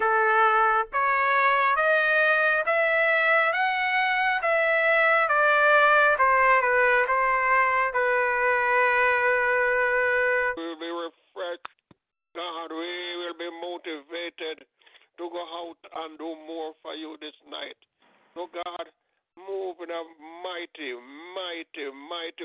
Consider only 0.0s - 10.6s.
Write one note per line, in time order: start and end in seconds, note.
0.00 0.87 A4
0.92 1.76 C#5
1.76 2.64 D#5
2.66 3.53 E5
3.53 4.41 F#5
4.42 5.28 E5
5.28 6.16 D5
6.18 6.61 C5
6.61 7.05 B4
7.07 7.93 C5
7.93 10.57 B4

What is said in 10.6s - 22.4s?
will be refreshed. God, we will be motivated to go out and do more for you this night. So, God, move in a mighty, mighty, mighty